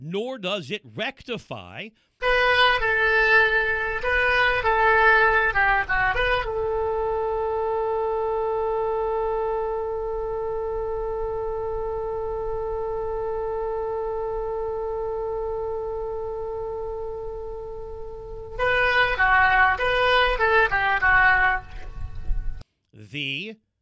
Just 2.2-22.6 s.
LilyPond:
\new Staff \with { instrumentName = "oboe" } { \time 4/4 \tempo 4 = 99 b'4 a'2 b'4 | a'4. g'8 fis'8 b'8 a'4~ | a'1~ | a'1~ |
a'1~ | a'1~ | a'2. b'4 | fis'4 b'4 a'8 g'8 fis'4 | }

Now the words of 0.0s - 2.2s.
nor does it rectify